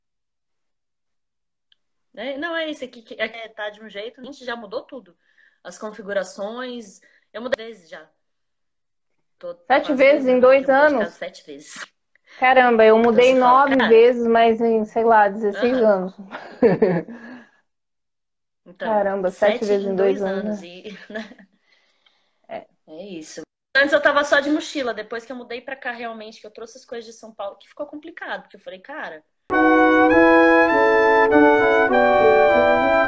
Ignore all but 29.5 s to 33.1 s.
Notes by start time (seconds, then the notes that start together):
29.50 D#4 F#4 B4 F#5
30.09 E4 G#5
30.68 C#4 A4 A5
31.30 D4 F#5
31.59 C#4 E4
31.88 B3 F#4 D5 G5
32.20 A3
32.49 B3 E4
32.81 C#4 E5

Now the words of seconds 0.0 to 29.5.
É, não, é isso aqui que é, tá de um jeito, a gente já mudou tudo. As configurações, eu mudei vezes já. Tô sete vezes em dois anos? Sete vezes. Caramba, eu mudei então, nove vezes, mas em, sei lá, 16 uhum. anos. Então, Caramba, sete, vezes em dois, dois anos. anos né? e, né? é. é isso. Antes eu tava só de mochila, depois que eu mudei pra cá realmente, que eu trouxe as coisas de São Paulo, que ficou complicado, porque eu falei, cara,